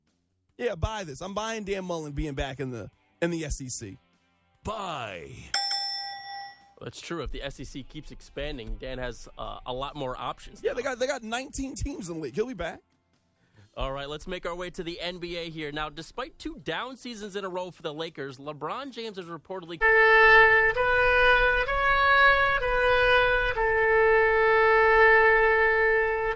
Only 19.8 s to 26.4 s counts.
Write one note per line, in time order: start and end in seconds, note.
19.80 20.74 A4
20.75 21.67 B4
21.67 22.60 C#5
22.60 23.54 B4
23.55 26.35 A4